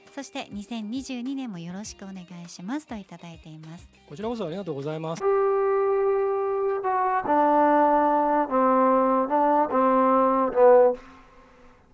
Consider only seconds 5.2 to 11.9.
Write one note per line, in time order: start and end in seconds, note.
5.20 6.83 G4
6.83 7.24 F#4
7.26 8.48 D4
8.48 9.28 C4
9.28 9.69 D4
9.70 10.52 C4
10.52 10.93 B3